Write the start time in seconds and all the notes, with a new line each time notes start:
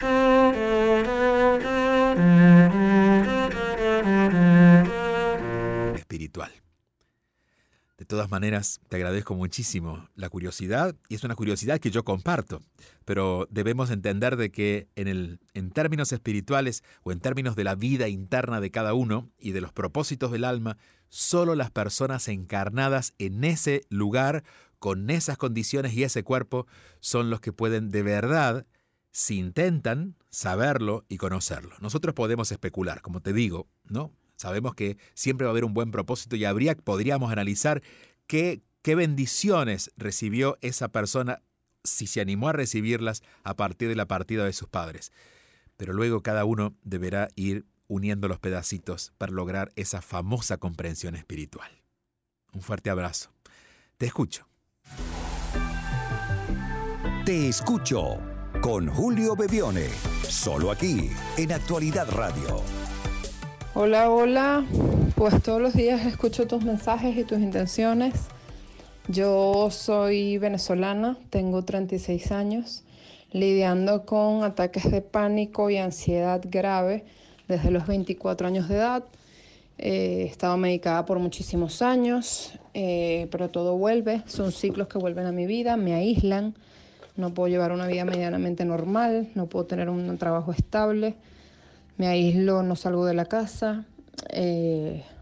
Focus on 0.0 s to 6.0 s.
0.01 C4
0.54 A3
1.05 B3
1.63 C4
2.16 F3
2.70 G3
3.24 C4
3.52 A#3
3.78 A3
4.03 G3
4.31 F3
4.85 A#3
5.40 A#2